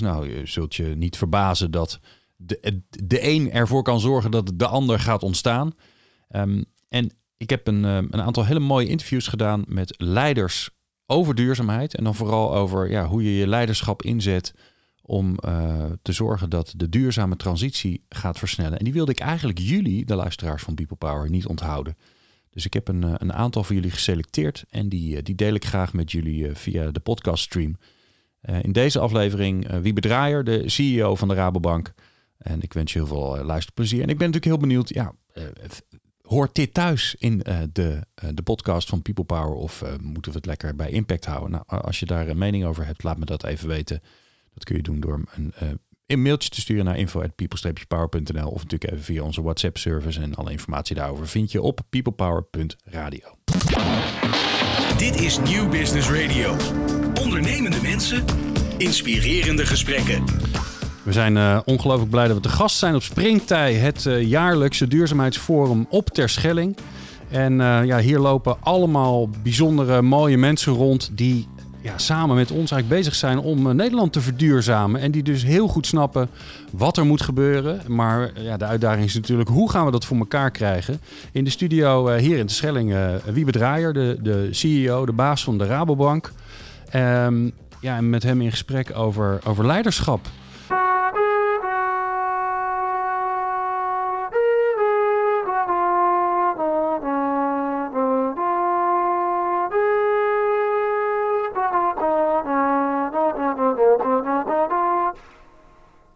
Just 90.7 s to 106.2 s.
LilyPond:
\new Staff \with { instrumentName = "trombone" } { \time 4/4 \tempo 4 = 133 fis'4 gis'4 fis'2~ | fis'1 | ais'4 gis'4. fis'8 f'4~ | f'4 dis'4 cis'2 |
c'4 f'2. | gis'1 | fis'8 f'8 dis'4 cis'4. dis'8 | cis'8 c'8 ais8 c'8 cis'8 dis'8 f'4 | }